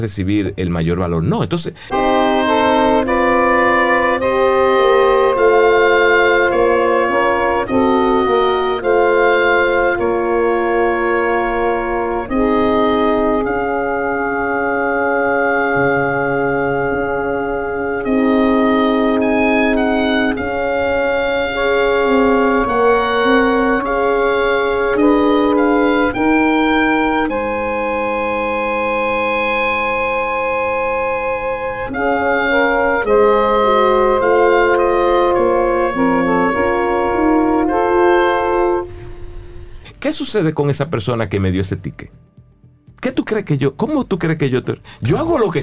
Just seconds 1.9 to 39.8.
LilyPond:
<<
  \new Staff \with { instrumentName = "oboe" } { \time 4/4 \tempo 4 = 52 c''4 d''4 dis''4 f''4 | cis''4 dis''4 f''4 cis''4~ | cis''4 dis''4 f''2~ | f''2 dis''4 gis''8 fis''8 |
f''2 fis''4 f''4 | dis''8 f''8 g''4 gis''2~ | gis''2 f''4 dis''4 | f''8 dis''8 cis''2 c''4 | }
  \new Staff \with { instrumentName = "saxophone" } { \time 4/4 g'8 a'8 b'4 c''2~ | c''8 ais'8 a'8 ais'8 c''4 ais'4~ | ais'4 gis'2.~ | gis'1~ |
gis'4 cis''2. | b'4 ais'4 c''2~ | c''2 gis'8 ais'8 c''4~ | c''4. ais'16 a'16 ais'4 a'4 | }
  \new Staff \with { instrumentName = "horn" } { \time 4/4 dis'4 f'4 g'4 f'4~ | f'4 fis'4 f'2~ | f'4 dis'4 cis'2~ | cis'2 dis'2 |
cis'4 gis'4 ais'4 gis'4~ | gis'4 dis'2.~ | dis'2 cis'4 gis'8 fis'8 | f'4. f8 f'2 | }
  \new Staff \with { instrumentName = "tuba" } { \time 4/4 c'2~ c'8 ais8 a4 | ais8 cis'8 c'8 ais8 a4 ais4~ | ais4 c'4 cis'2 | cis4 cis'4 c'2 |
cis'4. c'8 ais8 c'8 cis'4 | d'4 dis'4 gis2~ | gis2 cis'4 gis4 | a4 ais8 c'8 cis'8 dis'8 f'4 | }
>>